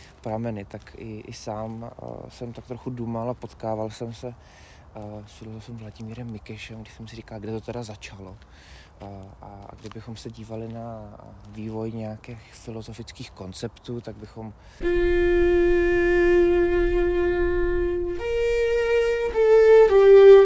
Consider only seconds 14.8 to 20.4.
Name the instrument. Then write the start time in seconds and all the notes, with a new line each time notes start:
viola
14.83 F4
18.19 A#4
19.34 A4
19.89 G4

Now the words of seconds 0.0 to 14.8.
prameny, tak i, i sám jsem tak trochu dumal a potkával jsem se s filozofem Vladimírem Mikešem, když jsem si říkal, kde to teda začalo. A kdybychom se dívali na vývoj nějakých filozofických konceptů, tak bychom